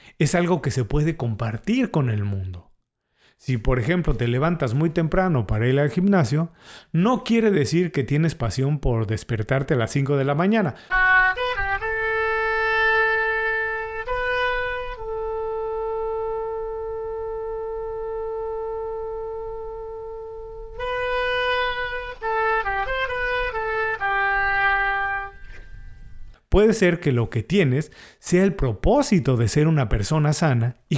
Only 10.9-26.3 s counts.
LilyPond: \new Staff \with { instrumentName = "oboe" } { \time 4/4 \tempo 4 = 133 fis'4 b'8 g'8 a'2~ | a'2. b'4~ | b'4 a'2.~ | a'1~ |
a'1~ | a'2 b'2~ | b'4 a'4 g'8 c''8 b'4 | a'4 g'2. | }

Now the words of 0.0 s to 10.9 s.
Es algo que se puede compartir con el mundo. Si por ejemplo te levantas muy temprano para ir al gimnasio, no quiere decir que tienes pasión por despertarte a las 5 de la mañana.